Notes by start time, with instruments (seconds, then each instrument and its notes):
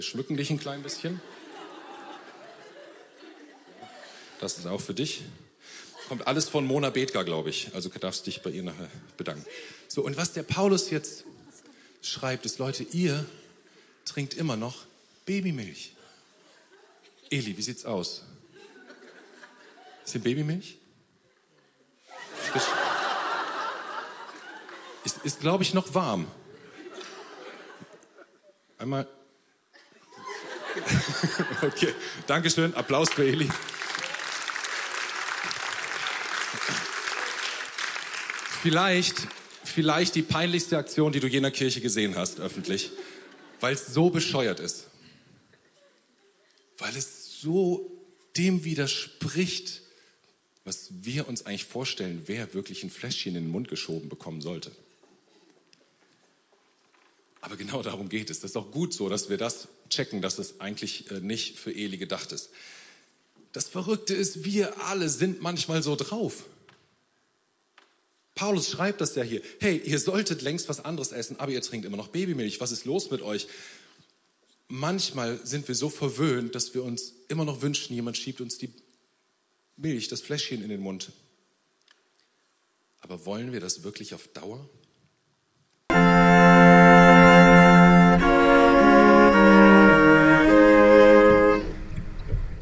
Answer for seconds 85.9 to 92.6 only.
85.90 cello F3 C4, trumpet A4, violin F5
88.19 cello A#3 C#4, trumpet F4, violin C#5
88.80 cello G#3
89.32 cello G3 D#4, trumpet A#4
89.91 cello D#3
90.47 cello G#3, trumpet G#4, violin C5